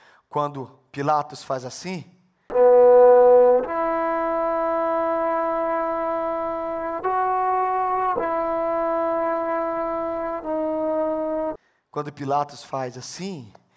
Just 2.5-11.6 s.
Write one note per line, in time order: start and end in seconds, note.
2.50 3.63 B3
3.63 7.03 E4
7.03 8.16 F#4
8.18 10.43 E4
10.43 11.56 D#4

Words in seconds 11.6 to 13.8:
quando Pilatos faz assim,